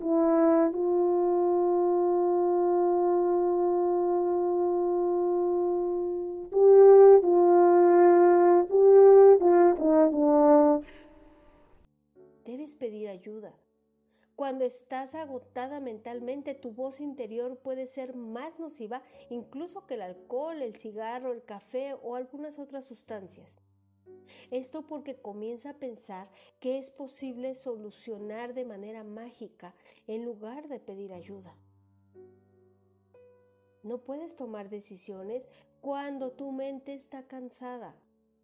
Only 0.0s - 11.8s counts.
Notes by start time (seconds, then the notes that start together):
0.00 E4
0.73 F4
6.52 G4
7.22 F4
8.69 G4
9.40 F4
9.79 D#4
10.11 D4